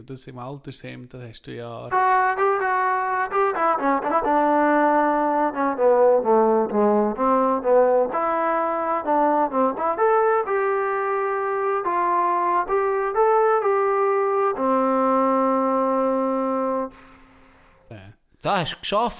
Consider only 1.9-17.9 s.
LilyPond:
\new Staff \with { instrumentName = "trombone" } { \time 4/4 \tempo 4 = 128 fis'4 g'8 fis'4. g'8 e'8 | cis'8 d'16 e'16 d'2~ d'8. cis'16~ | cis'16 b4 a4 gis4 c'8.~ | c'16 b4 e'2 d'8.~ |
d'16 c'8 e'8 a'4 g'4.~ g'16~ | g'4~ g'16 f'4.~ f'16 g'4 | a'4 g'2 c'4~ | c'1 | }